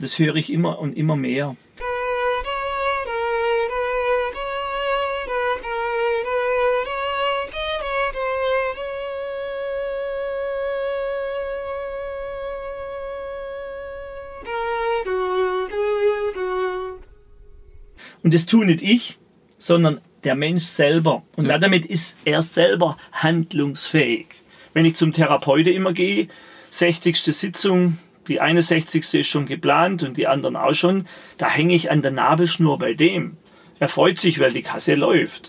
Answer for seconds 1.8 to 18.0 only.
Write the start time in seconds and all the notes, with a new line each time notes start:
1.80 B4
2.44 C#5
3.05 A#4
3.68 B4
4.33 C#5
5.27 B4
5.63 A#4
6.24 B4
6.84 C#5
7.52 D#5
7.81 C#5
8.13 C5
8.75 C#5
14.45 A#4
15.05 F#4
15.70 G#4
16.34 F#4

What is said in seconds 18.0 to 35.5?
Und das tue nicht ich, sondern der Mensch selber. Und damit ist er selber handlungsfähig. Wenn ich zum Therapeuten immer gehe, 60. Sitzung, die 61. ist schon geplant und die anderen auch schon, da hänge ich an der Nabelschnur bei dem. Er freut sich, weil die Kasse läuft.